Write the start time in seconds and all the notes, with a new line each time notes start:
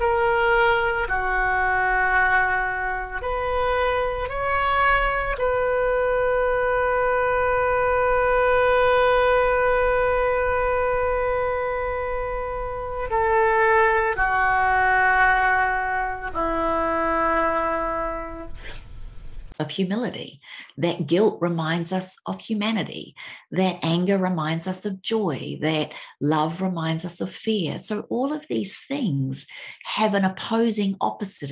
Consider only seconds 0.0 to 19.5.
0.00 A#4
1.08 F#4
3.21 B4
4.29 C#5
5.38 B4
13.10 A4
14.16 F#4
16.33 E4